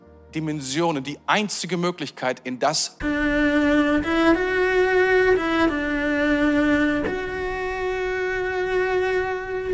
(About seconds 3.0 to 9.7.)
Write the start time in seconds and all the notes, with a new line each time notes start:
3.01 D4
4.03 E4
4.34 F#4
5.36 E4
5.68 D4
7.06 F#4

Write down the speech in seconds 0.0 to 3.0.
Dimensionen die einzige Möglichkeit, in das